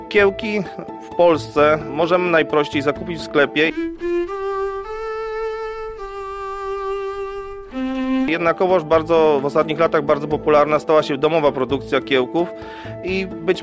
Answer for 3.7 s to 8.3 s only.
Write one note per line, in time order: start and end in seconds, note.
3.70 3.96 E4
4.00 4.27 F4
4.27 4.84 G4
4.84 5.98 A4
5.98 7.69 G4
7.72 8.28 C4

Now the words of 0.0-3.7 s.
Kiełki w Polsce możemy najprościej zakupić w sklepie,